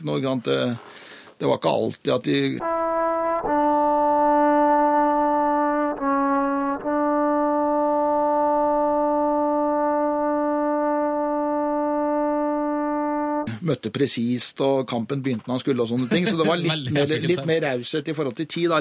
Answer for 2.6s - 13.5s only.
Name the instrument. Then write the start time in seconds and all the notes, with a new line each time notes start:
trombone
2.60 E4
3.46 D4
5.96 C#4
6.80 D4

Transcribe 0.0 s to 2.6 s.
ikke noe grann det var ikke alltid at de